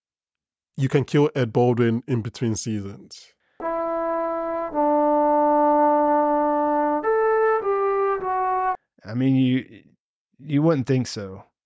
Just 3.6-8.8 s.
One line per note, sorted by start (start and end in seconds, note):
3.60 4.72 E4
4.72 7.02 D4
7.02 7.60 A4
7.62 8.19 G4
8.19 8.75 F#4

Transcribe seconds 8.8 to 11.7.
I mean, you you wouldn't think so,